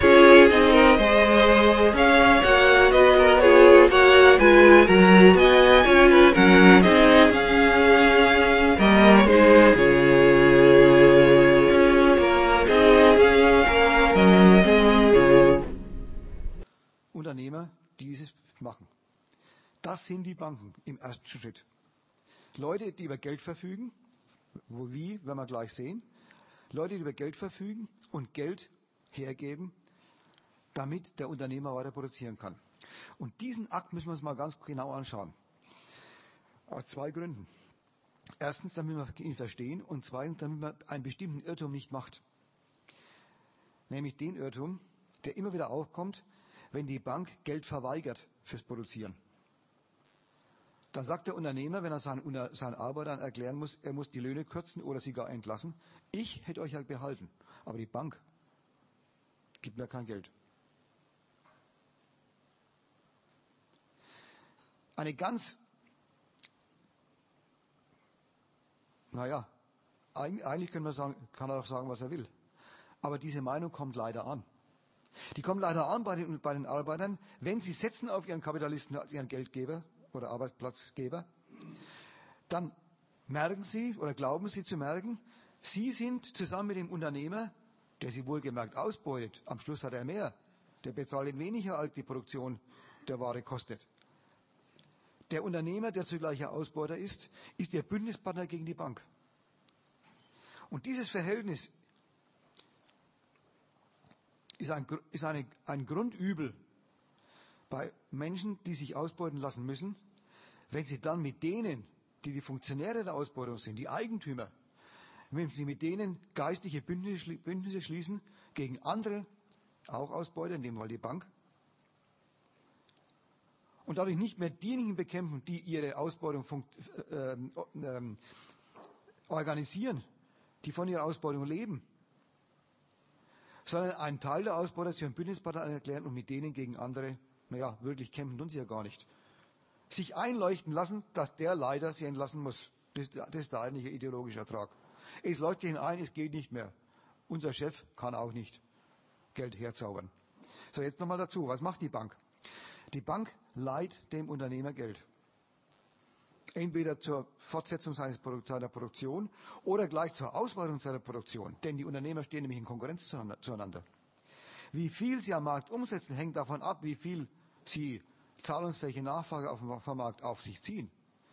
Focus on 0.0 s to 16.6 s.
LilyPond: <<
  \new Staff \with { instrumentName = "violin" } { \time 4/4 \tempo 4 = 123 cis''4 dis''2. | f''4 fis''4 dis''4 cis''4 | fis''4 gis''4 ais''4 gis''4~ | gis''4 fis''4 dis''4 f''4~ |
f''2 dis''8. cis''16 c''4 | cis''1~ | cis''2 dis''4 f''4~ | f''4 dis''2 cis''4 | }
  \new Staff \with { instrumentName = "violin" } { \time 4/4 gis'4. ais'8 c''2 | cis''2 b'8 ais'8 gis'4 | cis''4 b'4 ais'4 dis''4 | cis''8 b'8 ais'4 gis'2~ |
gis'2 ais'4 gis'4~ | gis'1~ | gis'4 ais'4 gis'2 | ais'2 gis'2 | }
  \new Staff \with { instrumentName = "viola" } { \time 4/4 f'4 dis'4 gis'2~ | gis'4 fis'2 f'4 | fis'4 f'4 fis'2 | f'4 cis'4 dis'4 cis'4~ |
cis'2 ais4 dis'4 | f'1~ | f'2 dis'4 cis'4~ | cis'2 c'4 f'4 | }
  \new Staff \with { instrumentName = "cello" } { \time 4/4 cis'4 c'4 gis2 | cis'4 ais4 b2 | ais4 gis4 fis4 b4 | cis'4 fis4 c'4 cis'4~ |
cis'2 g4 gis4 | cis1 | cis'4 ais4 c'4 cis'4 | ais4 fis4 gis4 cis4 | }
>>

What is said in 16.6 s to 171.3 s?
Unternehmer, die dieses machen. Das sind die Banken im ersten Schritt. Leute, die über Geld verfügen, wo wie, werden wir gleich sehen. Leute, die über Geld verfügen und Geld hergeben, damit der Unternehmer weiter produzieren kann. Und diesen Akt müssen wir uns mal ganz genau anschauen. Aus zwei Gründen. Erstens, damit wir ihn verstehen und zweitens, damit man einen bestimmten Irrtum nicht macht. Nämlich den Irrtum, der immer wieder aufkommt, wenn die Bank Geld verweigert fürs Produzieren. Dann sagt der Unternehmer, wenn er seinen, seinen Arbeitern erklären muss, er muss die Löhne kürzen oder sie gar entlassen, ich hätte euch ja behalten, aber die Bank gibt mir kein Geld. Eine ganz, naja, eigentlich können wir sagen, kann er auch sagen, was er will. Aber diese Meinung kommt leider an. Die kommen leider an bei den, bei den Arbeitern, wenn sie setzen auf ihren Kapitalisten als ihren Geldgeber oder Arbeitsplatzgeber, dann merken sie oder glauben sie zu merken, sie sind zusammen mit dem Unternehmer, der sie wohlgemerkt ausbeutet, am Schluss hat er mehr, der bezahlt ihn weniger, als die Produktion der Ware kostet. Der Unternehmer, der zugleich ein Ausbeuter ist, ist der Bündnispartner gegen die Bank. Und dieses Verhältnis ist ein, ist eine, ein Grundübel bei Menschen, die sich ausbeuten lassen müssen, wenn sie dann mit denen, die die Funktionäre der Ausbeutung sind, die Eigentümer, wenn sie mit denen geistliche Bündnisse schließen gegen andere, auch Ausbeuter, in dem Fall die Bank, und dadurch nicht mehr diejenigen bekämpfen, die ihre Ausbeutung äh, äh, organisieren, die von ihrer Ausbeutung leben, sondern einen Teil der einem Bündnispartner erklären und mit denen gegen andere, naja, wirklich kämpfen tun sie ja gar nicht. Sich einleuchten lassen, dass der leider sie entlassen muss. Das, das ist der eigentliche ideologische Ertrag. Es leuchtet ihnen ein, es geht nicht mehr. Unser Chef kann auch nicht Geld herzaubern. So, jetzt nochmal dazu. Was macht die Bank? Die Bank leiht dem Unternehmer Geld. Entweder zur Fortsetzung seiner Produktion oder gleich zur Ausweitung seiner Produktion. Denn die Unternehmer stehen nämlich in Konkurrenz zueinander. Wie viel sie am Markt umsetzen, hängt davon ab, wie viel sie zahlungsfähige Nachfrage auf dem Markt auf sich ziehen.